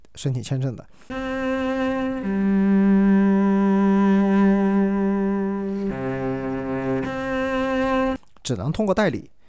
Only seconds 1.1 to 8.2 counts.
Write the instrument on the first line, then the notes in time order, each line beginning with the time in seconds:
cello
1.10 C4
2.22 G3
5.90 C3
7.04 C4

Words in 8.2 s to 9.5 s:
只能通过代理。